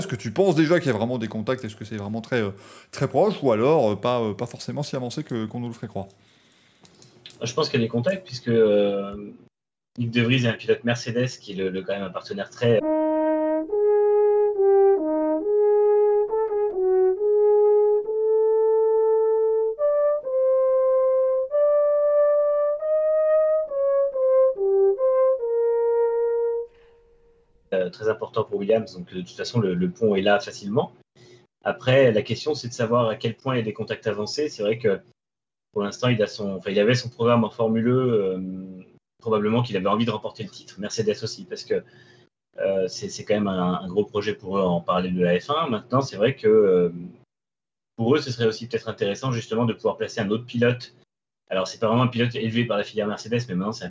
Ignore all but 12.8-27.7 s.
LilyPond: \new Staff \with { instrumentName = "horn" } { \time 4/4 \tempo 4 = 138 dis'2 gis'2 | g'4 dis'4 gis'2 | a'8 gis'8 fis'4 gis'2 | a'1 |
d''4 c''2. | d''2. dis''4~ | dis''4 cis''4 c''4 g'4 | c''4 ais'2. | }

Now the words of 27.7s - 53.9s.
euh, très important pour Williams. Donc, de toute façon, le, pont est là facilement. Après, la question, c'est de savoir à quel point il y a des contacts avancés. C'est vrai que pour l'instant, il, il avait son programme en Formule E. Euh, probablement qu'il avait envie de remporter le titre. Mercedes aussi, parce que euh, c'est quand même un, gros projet pour eux en parler de la F1. Maintenant, c'est vrai que pour eux, ce serait aussi peut-être intéressant justement de pouvoir placer un autre pilote alors, c'est pas vraiment un pilote élevé par la filière Mercedes, mais maintenant, c'est un